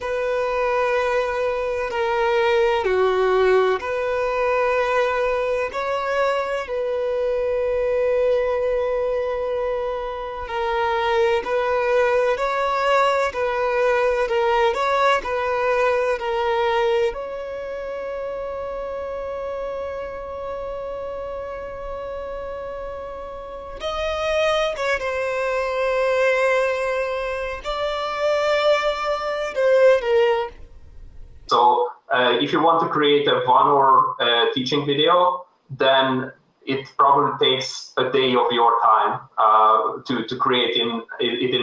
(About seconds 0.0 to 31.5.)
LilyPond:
\new Staff \with { instrumentName = "violin" } { \time 4/4 \tempo 4 = 63 b'2 ais'4 fis'4 | b'2 cis''4 b'4~ | b'2. ais'4 | b'4 cis''4 b'4 ais'8 cis''8 |
b'4 ais'4 cis''2~ | cis''1~ | cis''4 dis''4 cis''16 c''4.~ c''16~ | c''4 d''2 c''8 ais'8 | }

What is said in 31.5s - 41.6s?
So uh, if you want to create a one hour teaching video, then it probably takes a day of your time uh, to, to create in, it in